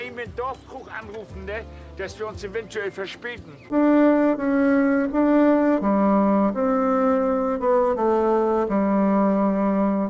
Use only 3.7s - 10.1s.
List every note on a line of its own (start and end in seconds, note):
3.70 4.37 D4
4.37 5.08 C#4
5.12 5.81 D4
5.81 6.52 G3
6.53 7.59 C4
7.59 7.95 B3
7.95 8.67 A3
8.68 10.10 G3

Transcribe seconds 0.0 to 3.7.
eben in Dorfkrug anrufen, ne? Dass wir uns eventuell verspäten.